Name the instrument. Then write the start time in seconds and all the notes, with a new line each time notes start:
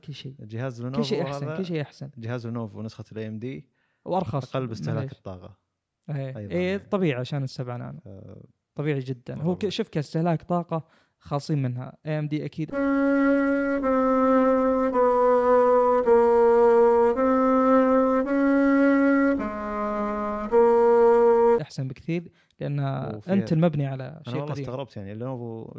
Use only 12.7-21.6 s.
bassoon
12.72 C#4
13.81 C4
14.92 B3
16.04 A#3
17.14 C4
18.24 C#4
19.38 G#3
20.50 A#3